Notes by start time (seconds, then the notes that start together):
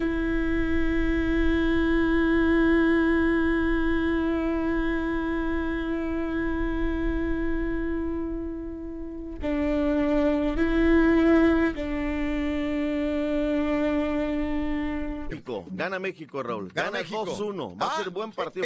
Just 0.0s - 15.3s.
0.00 E4
9.42 D4
10.56 E4
11.75 D4